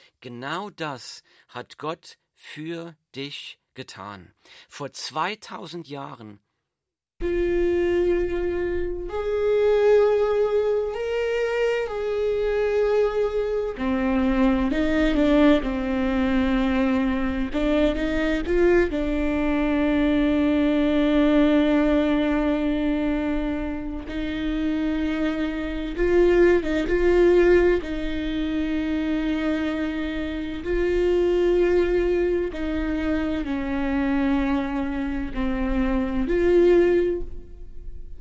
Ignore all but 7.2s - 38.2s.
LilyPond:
\new Staff \with { instrumentName = "viola" } { \time 4/4 \tempo 4 = 64 f'2 gis'2 | ais'4 gis'2 c'4 | dis'8 d'8 c'2 d'8 dis'8 | f'8 d'2.~ d'8~ |
d'2 dis'2 | f'8. dis'16 f'4 dis'2~ | dis'4 f'2 dis'4 | cis'2 c'4 f'4 | }